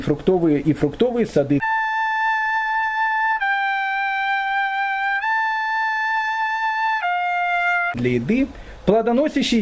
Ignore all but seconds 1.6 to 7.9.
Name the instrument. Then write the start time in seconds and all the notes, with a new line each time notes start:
trumpet
1.60 A5
3.39 G5
5.21 A5
7.01 F5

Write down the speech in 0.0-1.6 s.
фруктовые, и фруктовые сады